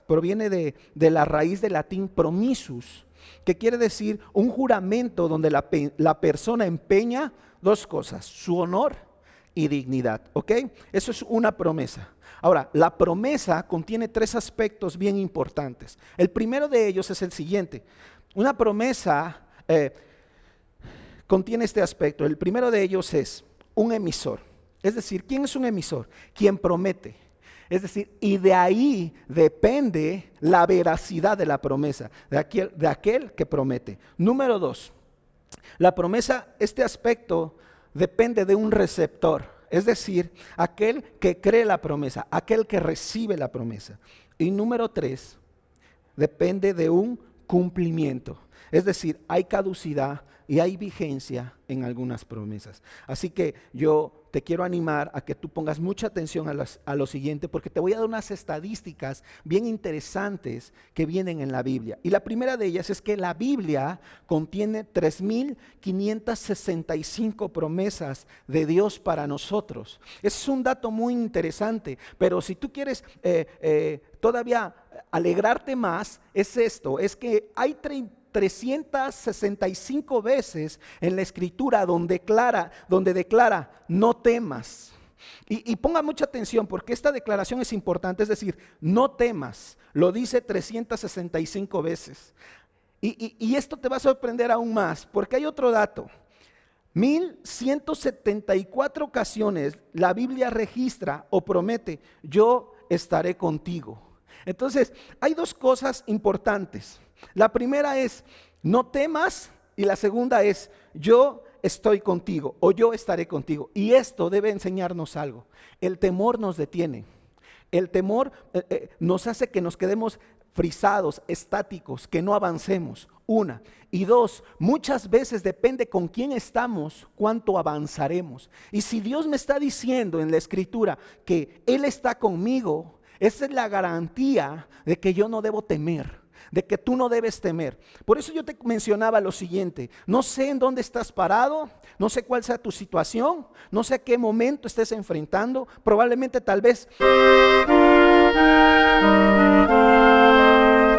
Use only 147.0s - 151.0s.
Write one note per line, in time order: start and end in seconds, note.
147.00 147.65 C4
147.00 147.64 G4
147.00 147.66 C5
147.00 147.66 D#5
147.66 148.32 D4
147.66 148.32 F4
147.66 149.68 A#4
147.66 148.32 F5
148.32 149.32 D#4
148.32 149.00 D#4
148.32 149.00 G5
149.00 149.66 G3
149.00 149.66 D#5
149.34 149.67 D4
149.66 150.98 A3
149.66 150.98 C4
149.66 150.98 C5
149.66 150.32 F5
150.35 150.98 D#5